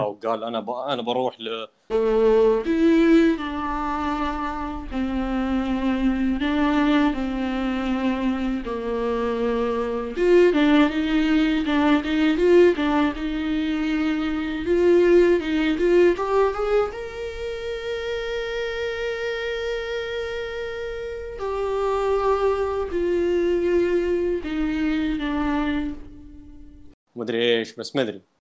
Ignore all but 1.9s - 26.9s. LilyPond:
\new Staff \with { instrumentName = "viola" } { \time 4/4 \tempo 4 = 80 a4 e'4 d'2 | c'2 d'4 c'4~ | c'4 ais2 f'8 d'8 | dis'4 d'8 dis'8 f'8 d'8 dis'4~ |
dis'4 f'4 dis'8 f'8 g'8 gis'8 | ais'1~ | ais'2 g'2 | f'2 dis'4 d'4 | }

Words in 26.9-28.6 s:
مدري إيش بس ما أدري.